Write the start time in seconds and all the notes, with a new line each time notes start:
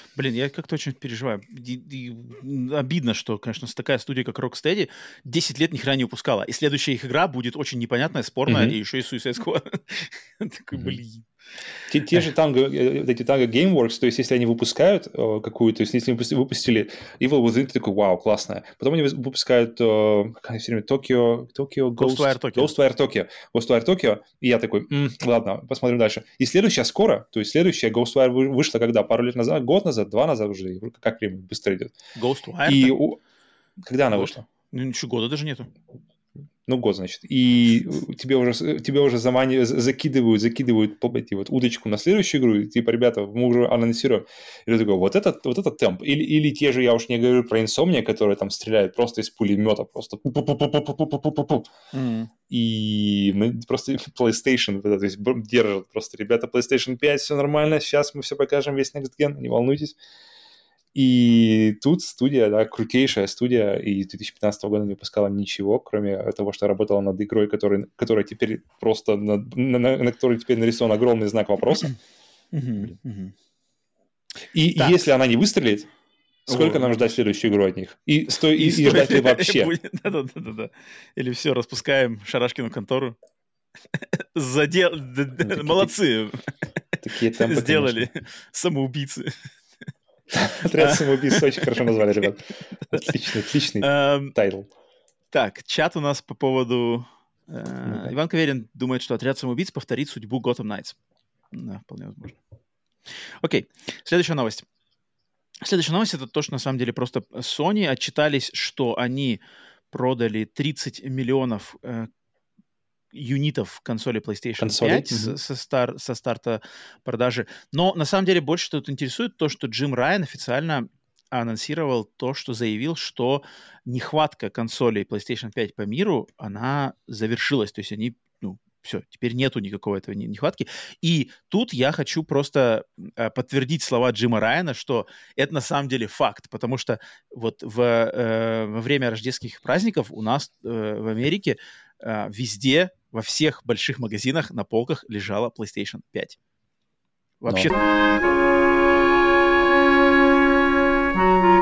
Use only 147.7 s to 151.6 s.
147.70 G#3 D#4 C5 G#5
148.19 C#3 F4 C#5
149.67 C#4
151.13 F#3 F#4 A#5
151.40 F4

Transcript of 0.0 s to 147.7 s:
Блин, я как-то очень переживаю. И, и, обидно, что, конечно, такая студия, как Rocksteady, 10 лет ни хрена не выпускала. И следующая их игра будет очень непонятная, спорная, mm-hmm. и еще и Suicide Squad. Такой, блин. Те, те же танго, э, эти танго Gameworks, то есть если они выпускают э, какую-то, если они выпустили Evil Within, ты такой, вау, классная. Потом они выпускают, э, как они все время, Tokyo, Tokyo Ghost, Ghostwire Tokyo. Ghostwire Tokyo. Ghostwire Tokyo, и я такой, м, ладно, посмотрим дальше. И следующая скоро, то есть следующая Ghostwire вышла когда? Пару лет назад? Год назад? Два назад уже? Как время быстро идет. Ghostwire? И у... когда она вышла? Ну, ничего, года даже нету. Ну, год, значит. И тебе уже, тебе уже заманивают, закидывают, закидывают эти вот удочку на следующую игру, и, типа, ребята, мы уже анонсируем. И ты такой, вот этот, вот этот темп. Или, или те же, я уж не говорю про инсомния, которые там стреляют просто из пулемета, просто mm. И мы просто PlayStation, то есть держат просто, ребята, PlayStation 5, все нормально, сейчас мы все покажем, весь Next Gen, не волнуйтесь. И тут студия, да, крутейшая студия, и 2015 года не выпускала ничего, кроме того, что работала над игрой, который, которая теперь просто, на, на, на которой теперь нарисован огромный знак вопроса. И так. если она не выстрелит, сколько О, нам ждать следующую игру от них? И, сто, и, и, ждать ли вообще? Да-да-да. Или все, распускаем Шарашкину контору. Задел... Молодцы. Такие темпы, Сделали. Самоубийцы. Отряд самоубийц очень хорошо назвали, ребят. Отличный, отличный эм, тайтл. Так, чат у нас по поводу... Э, Иван Каверин думает, что отряд самоубийц повторит судьбу Gotham Knights. Да, вполне возможно. Окей, следующая новость. Следующая новость это то, что на самом деле просто Sony отчитались, что они продали 30 миллионов э, юнитов консоли PlayStation консоли? 5 mm-hmm. со, стар, со старта продажи. Но на самом деле больше тут интересует то, что Джим Райан официально анонсировал то, что заявил, что нехватка консолей PlayStation 5 по миру, она завершилась. То есть они ну, все, теперь нету никакого этого нехватки. И тут я хочу просто э, подтвердить слова Джима Райана, что это на самом деле факт, потому что вот в, э, во время рождественских праздников у нас э, в Америке э, везде во всех больших магазинах на полках лежала PlayStation 5. Вообще Но.